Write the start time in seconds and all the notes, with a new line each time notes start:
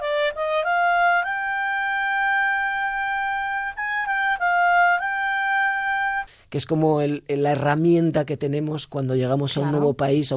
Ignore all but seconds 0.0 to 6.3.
0.00 D5
0.35 D#5
0.64 F5
1.23 G5
3.76 G#5
4.06 G5
4.39 F5
4.99 G5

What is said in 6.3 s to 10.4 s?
Que es como el- la herramienta que tenemos cuando llegamos a un nuevo país, a